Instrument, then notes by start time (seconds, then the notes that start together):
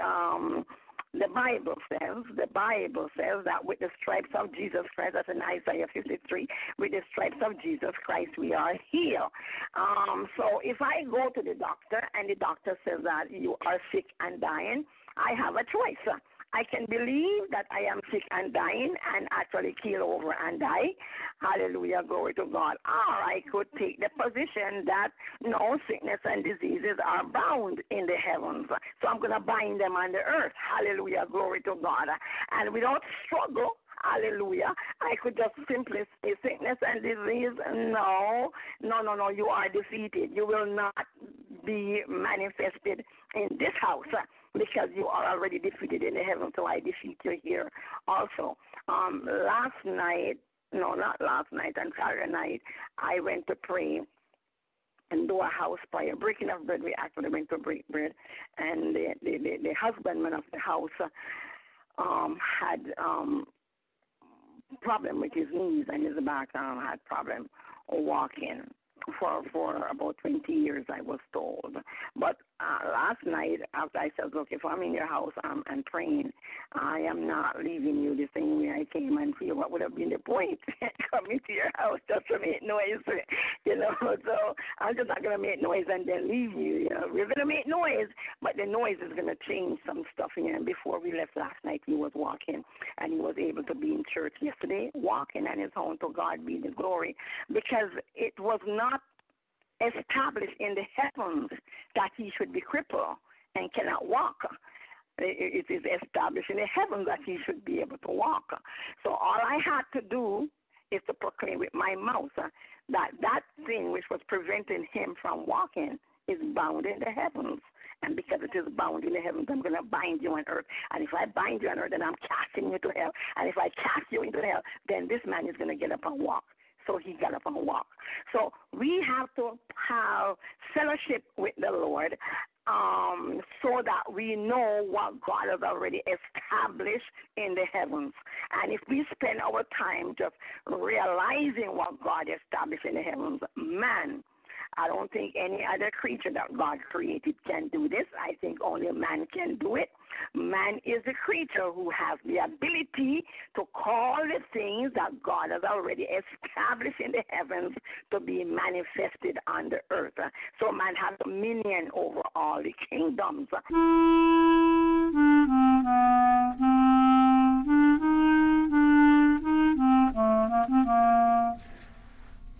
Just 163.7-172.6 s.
clarinet
163.70 E4
165.12 D4
165.46 C4
165.81 B3
166.58 C4
167.64 D4
167.98 D#4
168.68 D4
169.40 D#4
169.75 C4
170.13 A3
170.48 A#3
170.67 C4
170.84 A#3